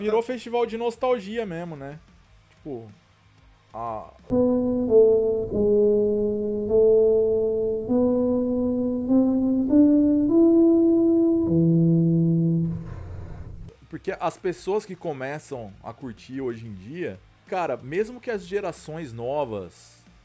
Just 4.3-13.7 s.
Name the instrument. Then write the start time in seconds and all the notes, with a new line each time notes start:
tuba
4.30 B3
4.88 A3
5.52 G#3
6.68 A3
7.88 B3
9.08 C4
9.69 D4
10.29 E4
11.47 E3